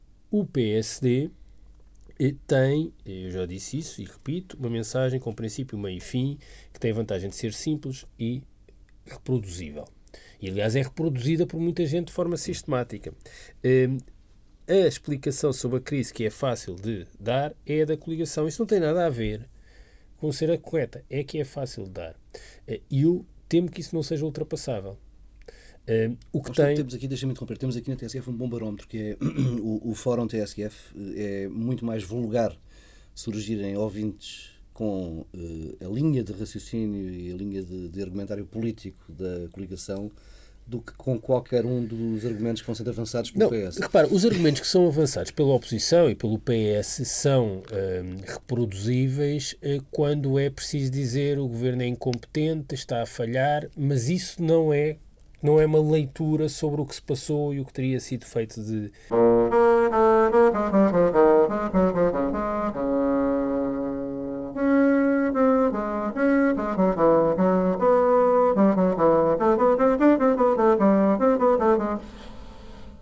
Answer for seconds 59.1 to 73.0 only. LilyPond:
\new Staff \with { instrumentName = "bassoon" } { \time 4/4 \tempo 4 = 149 ais,4 ais4 a4 ais8 gis8 | g8 f8 dis4 gis8 fis8 f8 cis8 | gis4 cis2.~ | cis4. cis'2 c'8~ |
c'8 gis4 cis'4 gis8 fis8 e8~ | e8 fis4 b2 g8 | fis8 e4 a8 b8 c'8 d'8 c'8 | b8 a8 g4 c'8 b8 a8 gis8 | }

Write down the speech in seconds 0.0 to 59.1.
o PSD tem, eu já disse isso e repito, uma mensagem com princípio, meio e fim, que tem a vantagem de ser simples e reproduzível. E, aliás, é reproduzida por muita gente de forma sistemática. Hum, a explicação sobre a crise que é fácil de dar é a da coligação. Isso não tem nada a ver com ser a correta. É que é fácil de dar. E eu temo que isso não seja ultrapassável. Uh, o que tem... temos aqui, deixa-me interromper, temos aqui na TSF um bom barómetro, que é o, o Fórum TSF, é muito mais vulgar surgirem ouvintes com uh, a linha de raciocínio e a linha de, de, argumentário político da coligação do que com qualquer um dos argumentos que vão sendo avançados pelo Não, PS. Repara, os argumentos que são avançados pela oposição e pelo PS são uh, reproduzíveis uh, quando é preciso dizer o governo é incompetente, está a falhar, mas isso não é não é uma leitura sobre o que se passou e o que teria sido feito de